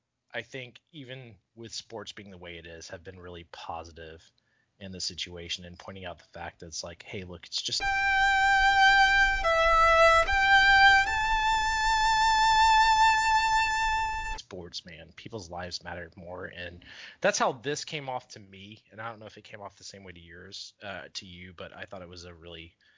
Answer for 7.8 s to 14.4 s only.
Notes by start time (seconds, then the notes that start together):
7.80 G5
9.43 E5
10.27 G5
11.06 A5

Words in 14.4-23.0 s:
sports, man. People's lives matter more, and that's how this came off to me. And I don't know if it came off the same way to yours, uh, to you, but I thought it was a really